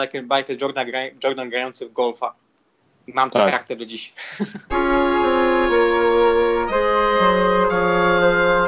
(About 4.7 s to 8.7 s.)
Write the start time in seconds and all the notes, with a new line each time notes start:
4.70 C#4 F4 G#4 C#5
5.21 C4
5.68 A#3 A#4
6.66 G#3 G#4 C5 D#5
7.19 F#3
7.69 F3 C#5 F5
8.20 C5